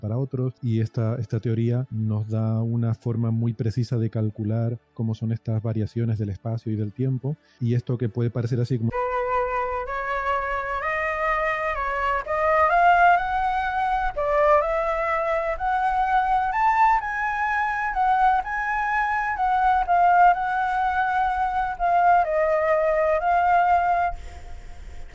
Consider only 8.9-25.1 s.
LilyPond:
\new Staff \with { instrumentName = "flute" } { \time 4/4 \tempo 4 = 126 b'2 cis''2 | dis''2 cis''4 dis''4 | f''4 fis''2 d''4 | e''2 fis''2 |
a''4 gis''2 fis''4 | gis''2 fis''4 f''4 | fis''2. f''4 | dis''2 f''2 | }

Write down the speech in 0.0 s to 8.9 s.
para otros, y esta, esta teoría nos da una forma muy precisa de calcular cómo son estas variaciones del espacio y del tiempo, y esto que puede parecer así como